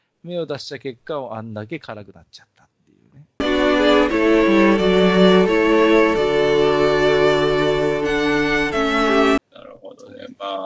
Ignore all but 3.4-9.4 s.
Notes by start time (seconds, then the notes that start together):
3.40 B3 D4 F#4 D5
3.77 G#4
4.09 A3 E4 A4 C#5
4.46 G3
4.78 F#3 F#4 D5
5.46 A3 E4 C#5
6.15 D3 F#4 D5
8.02 D4 F#5
8.71 A3 C#4 E5
9.07 G4